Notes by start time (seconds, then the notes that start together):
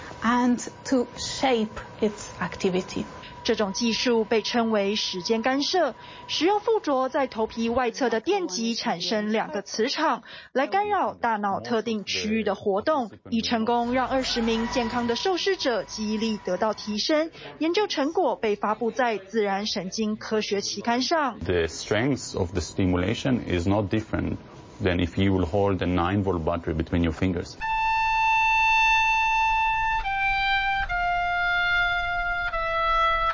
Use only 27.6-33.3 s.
27.60 A5
30.04 G5
30.88 F5
32.52 E5